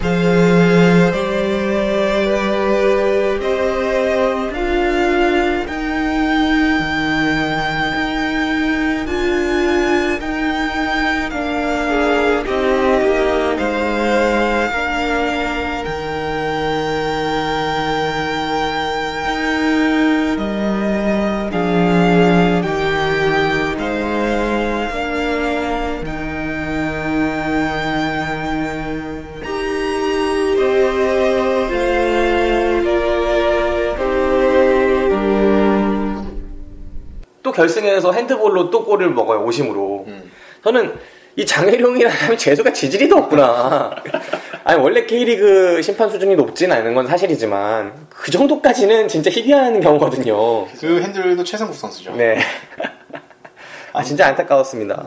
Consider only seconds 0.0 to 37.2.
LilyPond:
<<
  \new Staff \with { instrumentName = "violin" } { \time 4/4 \tempo 4 = 53 f''4 d''2 dis''4 | f''4 g''2. | gis''4 g''4 f''4 dis''4 | f''2 g''2~ |
g''2 dis''4 f''4 | g''4 f''2 g''4~ | g''2 ais''4 dis''4 | f''4 d''4 c''4 ais'4 | }
  \new Staff \with { instrumentName = "violin" } { \time 4/4 c''2 b'4 c''4 | ais'1~ | ais'2~ ais'8 gis'8 g'4 | c''4 ais'2.~ |
ais'2. gis'4 | g'4 c''4 ais'2~ | ais'2. c''4~ | c''4 ais'4 g'2 | }
  \new Staff \with { instrumentName = "viola" } { \time 4/4 gis'4 g'2. | f'4 dis'2. | f'4 dis'4 d'4 dis'4~ | dis'4 d'4 dis'2~ |
dis'2. d'4 | dis'2 d'4 dis'4~ | dis'2 g'2 | f'2 dis'4 d'4 | }
  \new Staff \with { instrumentName = "cello" } { \time 4/4 f4 g2 c'4 | d'4 dis'4 dis4 dis'4 | d'4 dis'4 ais4 c'8 ais8 | gis4 ais4 dis2~ |
dis4 dis'4 g4 f4 | dis4 gis4 ais4 dis4~ | dis2 dis'4 c'4 | a4 ais4 c'4 g4 | }
>>